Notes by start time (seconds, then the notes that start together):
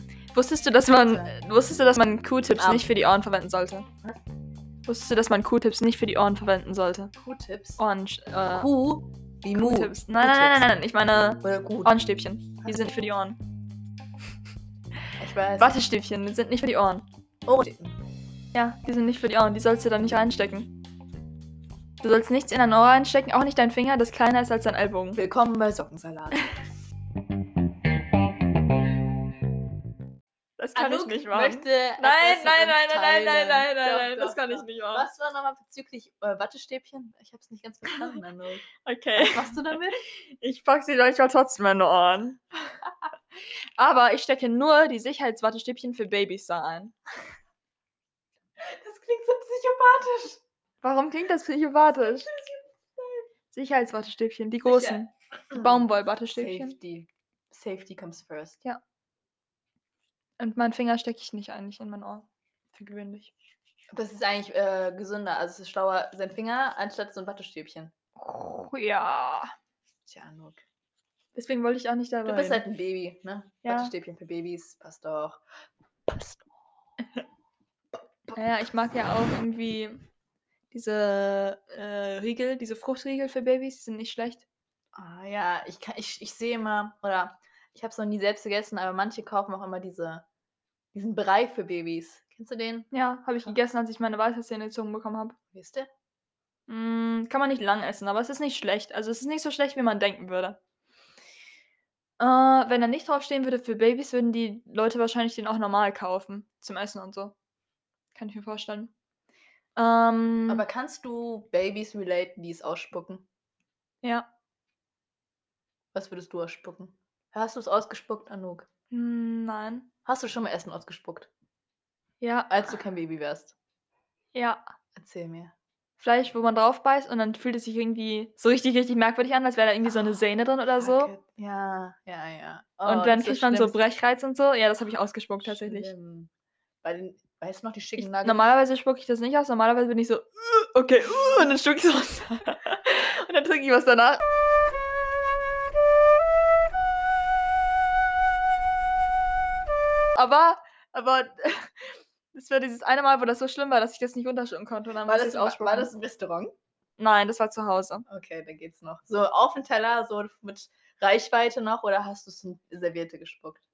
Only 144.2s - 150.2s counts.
144.20 D5
144.71 C#5
145.73 D5
146.18 E5
146.71 F#5
149.66 D5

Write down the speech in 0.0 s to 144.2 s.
Wusstest du, dass man wusstest du, dass man Q-Tips Ah. nicht für die Ohren verwenden sollte? Was? Wusstest du, dass man Q-Tips nicht für die Ohren verwenden sollte? Q-Tips. Ohren äh, Q wie Mu. Q-Tips. Nein, nein, nein, nein, nein, ich meine. Ohrenstäbchen. Die sind für die Ohren. Ich weiß. Wattestäbchen, die sind nicht für die Ohren. Oh, Ja, die sind nicht für die Ohren. Die sollst du da nicht reinstecken. Du sollst nichts in dein Ohr reinstecken, auch nicht dein Finger, das kleiner ist als dein Ellbogen. willkommen bei Sockensalat. Das kann ich Anouk nicht machen. möchte Nein, nein, nein, nein, nein, nein, nein, nein, nein, das doch, kann ich doch. nicht machen. Was war nochmal bezüglich äh, Wattestäbchen? Ich hab's nicht ganz verstanden, Anouk. Okay. Was machst du damit? Ich pack sie manchmal trotzdem in meine Ohren. Aber ich stecke nur die Sicherheitswattestäbchen für Babys da ein. Das klingt so psychopathisch. Warum klingt das psychopathisch? Sicherheitswattestäbchen, die großen. Die Baumwollwattestäbchen. Safety. Safety comes first. Und meinen Finger stecke ich nicht eigentlich in mein Ohr. Für gewöhnlich. Das ist eigentlich äh, gesünder. Also es ist schlauer, sein Finger anstatt so ein Wattestäbchen. Oh, ja. Tja, Anouk. Deswegen wollte ich auch nicht dabei. Du bist halt ein Baby, ne? Ja. Wattestäbchen für Babys, passt doch. Passt doch. Naja, ich mag ja auch irgendwie diese äh, Riegel, diese Fruchtriegel für Babys, die sind nicht schlecht. Ah ja, ich, kann, ich, ich sehe immer, oder ich habe es noch nie selbst gegessen, aber manche kaufen auch immer diese, diesen Brei für Babys. Kennst du den? Ja, habe ich gegessen, als ich meine Weisheitszähne gezogen bekommen habe. Wisst ihr? Mm, kann man nicht lang essen, aber es ist nicht schlecht. Also es ist nicht so schlecht, wie man denken würde. Äh, wenn da nicht draufstehen würde für Babys, würden die Leute wahrscheinlich den auch normal kaufen. Zum Essen und so. Kann ich mir vorstellen. Ähm, Aber kannst du Babys relaten, die es ausspucken? ja. Was würdest du ausspucken? Hast du es ausgespuckt, Anouk? Mm, Nein. Hast du schon mal Essen ausgespuckt, Ja. als du kein Baby wärst? Ja. Erzähl mir. Fleisch, wo man drauf beißt und dann fühlt es sich irgendwie so richtig, richtig merkwürdig an, als wäre da irgendwie so eine Ah, Sehne drin oder so. It. Ja, ja, ja. Oh, und dann kriegt man so. Brechreiz und so. Ja, das habe ich ausgespuckt tatsächlich. Schlimm. Bei den, weißt du noch, die schicken Ich, Nuggets? normalerweise spucke ich das nicht aus. Normalerweise bin ich so, "Uh, okay, uh, und dann spucke ich es aus. und dann trinke ich was danach.